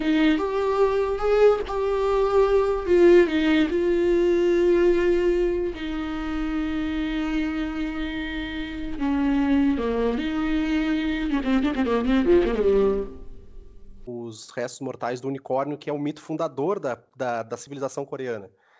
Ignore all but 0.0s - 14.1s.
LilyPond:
\new Staff \with { instrumentName = "viola" } { \time 4/4 \tempo 4 = 147 dis'4 g'2 gis'4 | g'2. f'4 | dis'4 f'2.~ | f'2 dis'2~ |
dis'1~ | dis'2 cis'2 | ais4 dis'2~ dis'8. cis'16 | c'8 d'16 c'16 ais8 c'8 f8 ais16 gis16 g4 | }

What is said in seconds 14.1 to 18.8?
os restos mortais do unicórnio, que é o mito fundador da, da, da civilização coreana.